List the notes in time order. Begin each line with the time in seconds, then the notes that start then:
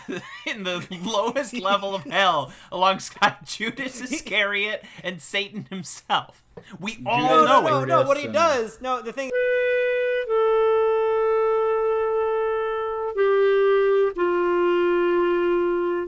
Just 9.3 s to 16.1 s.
9.30 B4
10.26 A4
13.15 G4
14.15 F4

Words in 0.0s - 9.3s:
the, in the lowest level of hell alongside Judas Iscariot and Satan himself. We all No, know no, no, it. no. Judas What he does, no, the thing